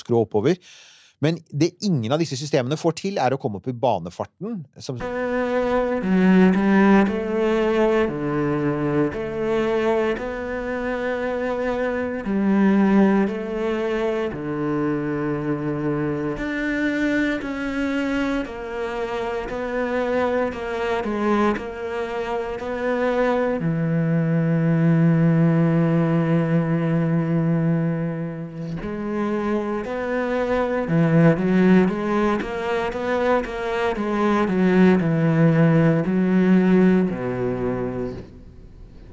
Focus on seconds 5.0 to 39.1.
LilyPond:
\new Staff \with { instrumentName = "cello" } { \time 4/4 \tempo 4 = 58 b4 fis8 g8 a4 d4 | a4 b2 g4 | a4 d2 d'4 | cis'4 ais4 b4 ais8 gis8 |
ais4 b4 e2~ | e2. gis4 | b4 e8 fis8 gis8 ais8 b8 ais8 | gis8 fis8 e4 fis4 b,4 | }